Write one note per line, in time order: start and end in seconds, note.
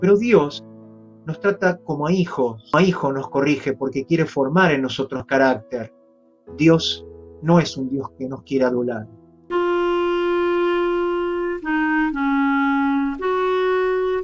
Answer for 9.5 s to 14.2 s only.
9.50 11.60 F4
11.62 12.11 D#4
12.11 13.17 C#4
13.18 14.24 F#4